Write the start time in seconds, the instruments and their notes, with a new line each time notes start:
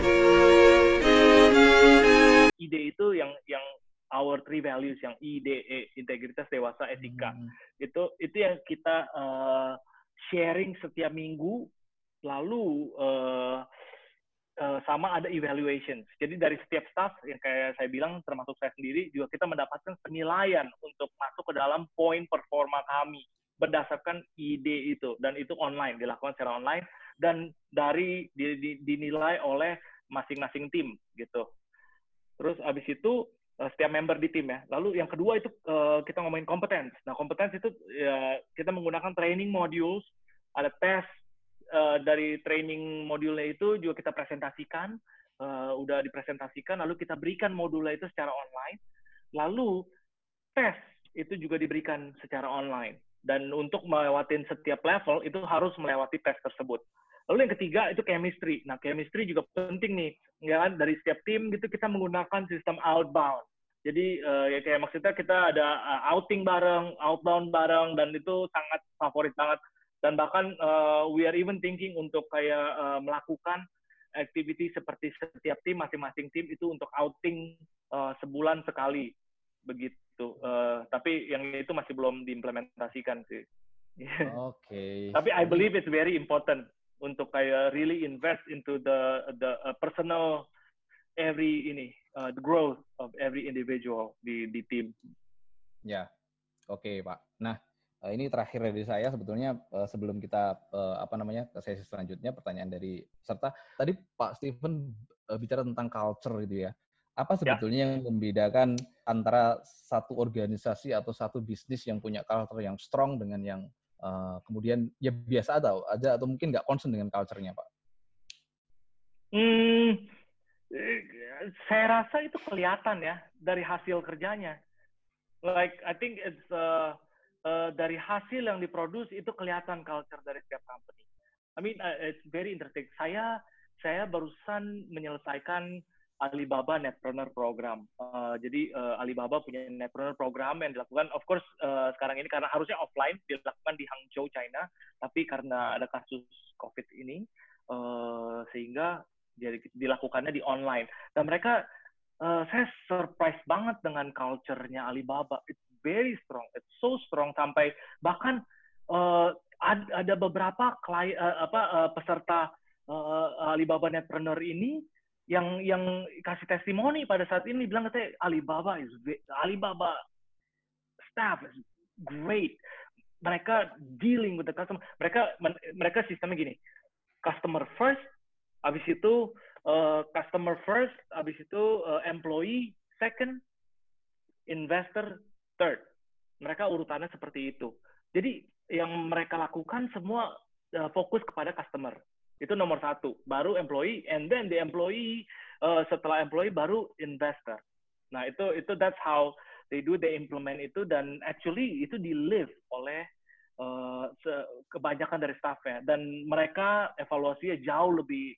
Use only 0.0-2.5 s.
0.00 cello A#3, viola F4, violin A#4 C#5
1.00 cello C4, viola D#4, violin G#4 D#5
1.49 viola C#4, cello C#4, violin F5
2.02 cello C4, viola D#4, violin G#5